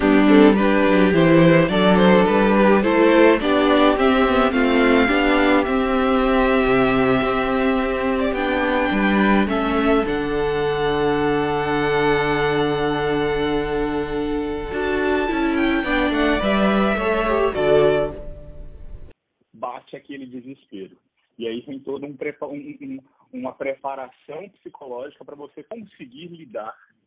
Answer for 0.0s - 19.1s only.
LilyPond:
<<
  \new Staff \with { instrumentName = "violin" } { \time 4/4 \tempo 4 = 106 g'8 a'8 b'4 c''4 d''8 c''8 | b'4 c''4 d''4 e''4 | f''2 e''2~ | e''2~ e''8 d''16 g''4~ g''16~ |
g''8. e''4 fis''2~ fis''16~ | fis''1~ | fis''2 a''4. g''8~ | g''8 fis''8 e''2 d''4 | }
  \new Staff \with { instrumentName = "violin" } { \time 4/4 d'4 g'2 a'4~ | a'8 g'8 a'4 g'2 | f'4 g'2.~ | g'2.~ g'8. b'16~ |
b'8. a'2.~ a'16~ | a'1~ | a'1 | d''2 cis''4 a'4 | }
  \new Staff \with { instrumentName = "viola" } { \time 4/4 b8 c'8 d'4 e'4 d'4~ | d'4 e'4 d'4 c'8 b8 | c'4 d'4 c'2~ | c'2~ c'8. d'4~ d'16~ |
d'8. cis'4 d'2~ d'16~ | d'1~ | d'2 fis'4 e'4 | d'4 b'4 a'8 g'8 fis'4 | }
  \new Staff \with { instrumentName = "cello" } { \time 4/4 g4. fis8 e4 fis4 | g4 a4 b4 c'4 | a4 b4 c'4.~ c'16 c16~ | c8. c'2 b4 g16~ |
g8. a4 d2~ d16~ | d1~ | d2 d'4 cis'4 | b8 a8 g4 a4 d4 | }
>>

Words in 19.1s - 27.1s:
bate aquele desespero. E aí tem toda um um- um- uma preparação psicológica para você conseguir lidar